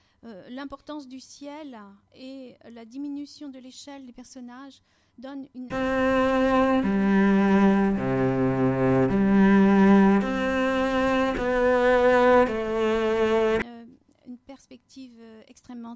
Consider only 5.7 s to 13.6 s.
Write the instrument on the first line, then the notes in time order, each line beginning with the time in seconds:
cello
5.70 C4
6.83 G3
7.96 C3
9.09 G3
10.21 C4
11.37 B3
12.47 A3